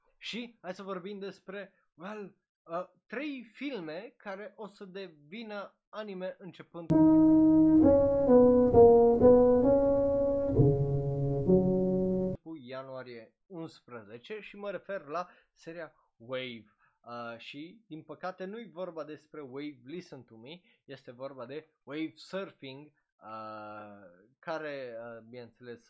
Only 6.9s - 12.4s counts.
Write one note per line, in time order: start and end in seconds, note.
6.90 7.81 D#4
7.83 8.27 C#4
8.27 8.73 B3
8.73 9.19 A#3
9.21 9.62 B3
9.62 10.53 C#4
10.58 11.46 C#3
11.46 12.35 F#3